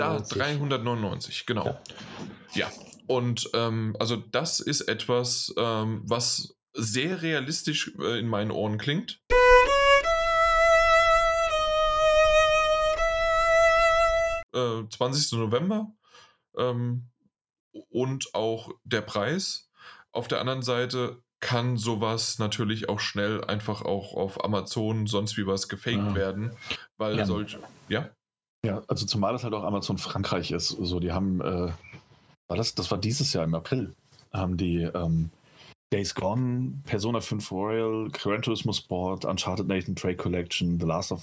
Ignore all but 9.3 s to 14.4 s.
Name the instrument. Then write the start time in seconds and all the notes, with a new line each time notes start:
violin
9.30 B4
9.66 C#5
10.03 E5
11.50 D#5
12.97 E5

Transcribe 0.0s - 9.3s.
Da, 399, genau. Ja. ja. Und ähm, also das ist etwas, ähm, was sehr realistisch äh, in meinen Ohren klingt.